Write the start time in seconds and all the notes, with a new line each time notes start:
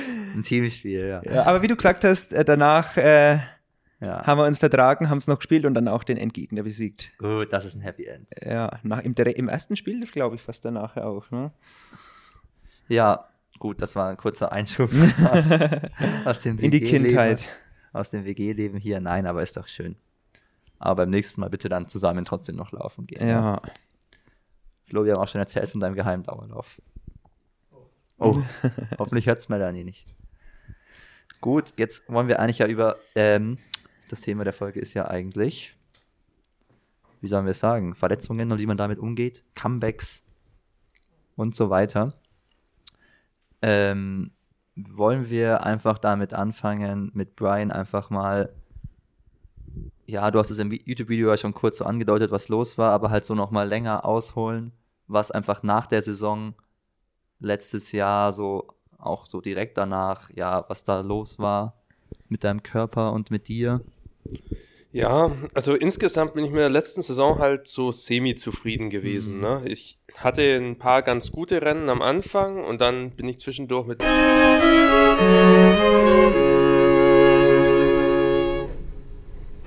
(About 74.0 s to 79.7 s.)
74.00 C4 D#4 D#5 G#5
74.59 C#4 E4 E5
74.87 G#4 C#5
75.16 F#3 A4 D#5
75.74 G#3 G#4 C5
76.02 F#4 C#5
76.32 C#3 F4 G#4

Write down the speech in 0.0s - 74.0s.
Ein Teamspiel, ja. Ja, aber wie du gesagt hast, äh, danach äh, ja. haben wir uns vertragen, haben es noch gespielt und dann auch den Endgegner besiegt. Gut, das ist ein Happy End. Ja, nach, im, im ersten Spiel, glaube ich, fast danach auch. Ne? Ja, gut, das war ein kurzer Einschub aus dem In die. Kindheit. Aus dem WG-Leben hier. Nein, aber ist doch schön. Aber beim nächsten Mal bitte dann zusammen trotzdem noch laufen gehen. Ja. Flo, wir haben auch schon erzählt von deinem Geheimdauerlauf. Oh, hoffentlich hört's Melanie nicht. Gut, jetzt wollen wir eigentlich ja über, ähm, das Thema der Folge ist ja eigentlich, wie sollen wir es sagen, Verletzungen und wie man damit umgeht, Comebacks und so weiter. Ähm, wollen wir einfach damit anfangen, mit Brian einfach mal, ja, du hast es im Vi- YouTube-Video ja schon kurz so angedeutet, was los war, aber halt so nochmal länger ausholen, was einfach nach der Saison letztes Jahr so, auch so direkt danach, ja, was da los war mit deinem Körper und mit dir. Ja, also insgesamt bin ich mit der letzten Saison halt so semi-zufrieden gewesen. Mhm. Ne? Ich hatte ein paar ganz gute Rennen am Anfang und dann bin ich zwischendurch mit